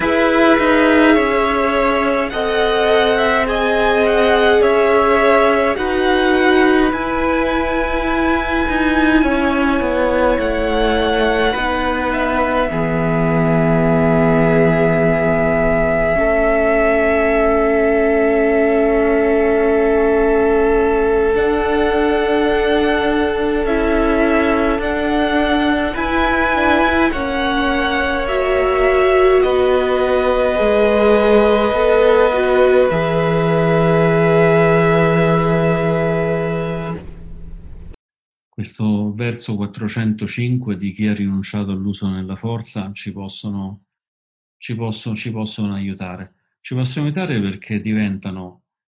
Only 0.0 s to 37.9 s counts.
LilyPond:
<<
  \new Staff \with { instrumentName = "violin" } { \time 4/4 \tempo 4 = 52 e''2 fis''4 gis''8 fis''8 | e''4 fis''4 gis''2~ | gis''4 fis''4. e''4.~ | e''1~ |
e''2~ e''8 fis''4.~ | fis''8 e''4 fis''4 gis''4 fis''8~ | fis''8 e''4 dis''2~ dis''8~ | dis''8 e''2.~ e''8 | }
  \new Staff \with { instrumentName = "violin" } { \time 4/4 b'4 cis''4 dis''8. e''16 dis''4 | cis''4 b'2. | cis''2 b'4 gis'4~ | gis'2 a'2~ |
a'1~ | a'2~ a'8 b'4 cis''8~ | cis''4. b'2~ b'8~ | b'1 | }
  \new Staff \with { instrumentName = "viola" } { \time 4/4 gis'2 a'4 gis'4~ | gis'4 fis'4 e'2~ | e'2 dis'4 b4~ | b2 cis'2~ |
cis'2~ cis'8 d'4.~ | d'8 e'4 d'4 e'8 d'16 e'16 cis'8~ | cis'8 fis'2 gis'4 a'8 | fis'8 gis'2.~ gis'8 | }
  \new Staff \with { instrumentName = "cello" } { \time 4/4 e'8 dis'8 cis'4 c'2 | cis'4 dis'4 e'4. dis'8 | cis'8 b8 a4 b4 e4~ | e2 a2~ |
a2~ a8 d'4.~ | d'8 cis'4 d'4 e'4 ais8~ | ais4. b4 gis4 b8~ | b8 e2.~ e8 | }
>>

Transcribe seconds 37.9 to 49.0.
questo verso 405 di chi ha rinunciato all'uso della forza ci possono, ci possono, ci possono aiutare. Ci possono aiutare perché diventano